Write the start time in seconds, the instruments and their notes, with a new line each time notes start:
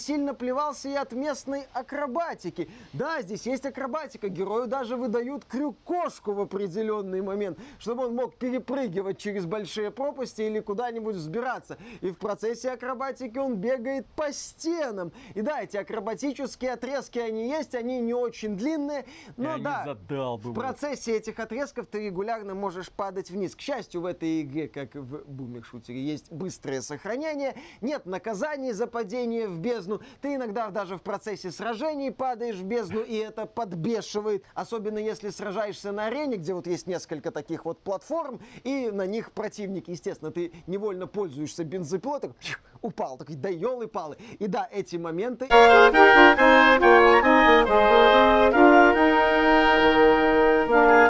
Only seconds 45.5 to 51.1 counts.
45.50 bassoon A#3, saxophone A#4, oboe C#5, clarinet F5
45.69 saxophone G#4, oboe C5
45.92 bassoon D#4, saxophone G4, oboe A#4, clarinet G5
46.12 bassoon D4, saxophone F4
46.35 bassoon C4, saxophone D#4, oboe C5, clarinet G#5
46.77 bassoon A#3, saxophone F4, oboe C#5, clarinet G5
47.03 clarinet G#5
47.13 clarinet A#5
47.21 bassoon C4, saxophone D#4, oboe D#5, clarinet G#5
47.46 bassoon A#3
47.64 bassoon G#3, saxophone G#4, oboe C5, clarinet D#5
47.88 bassoon A#3
48.11 bassoon C4
48.51 bassoon D4, saxophone F4, oboe A#4, clarinet F5
48.94 bassoon D#4, saxophone D#4, clarinet G5
49.82 bassoon D#3
50.66 bassoon A#3, saxophone D4, clarinet F5
50.88 oboe G#4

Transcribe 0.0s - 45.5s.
сильно плевался и от местной акробатики. Да, здесь есть акробатика. Герою даже выдают крюк-кошку в определенный момент, чтобы он мог перепрыгивать через большие пропасти или куда-нибудь взбираться. И в процессе акробатики он бегает по стенам. И да, эти акробатические отрезки, они есть, они не очень длинные, но да, в процессе этих отрезков ты регулярно можешь падать вниз. К счастью, в этой игре, как в бумер-шутере, есть быстрое сохранение, нет наказаний за падение в бездну. Ты иногда даже в процессе сражений падаешь в бездну, и это подбешивает. Особенно если сражаешься на арене, где вот есть несколько таких вот платформ, и на них противники. Естественно, ты невольно пользуешься бензопилотом, упал, такой, да елы-палы. И да, эти моменты